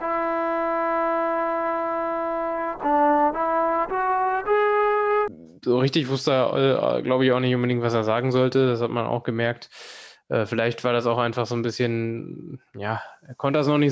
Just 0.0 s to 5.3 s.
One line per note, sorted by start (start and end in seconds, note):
0.00 2.78 E4
2.83 3.33 D4
3.33 3.89 E4
3.89 4.44 F#4
4.46 5.28 G#4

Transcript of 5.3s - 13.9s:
so richtig wusste er, äh, glaube ich, auch nicht unbedingt, was er sagen sollte. Das hat man auch gemerkt. Äh, vielleicht war das auch einfach so ein bisschen, ja, er konnte das noch nicht